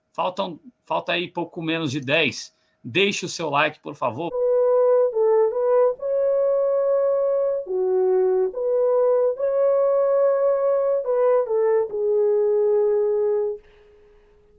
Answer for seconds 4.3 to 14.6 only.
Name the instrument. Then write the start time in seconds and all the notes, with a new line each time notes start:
horn
4.30 B4
5.12 A4
5.51 B4
5.99 C#5
7.66 F#4
8.53 B4
9.36 C#5
11.04 B4
11.46 A4
11.89 G#4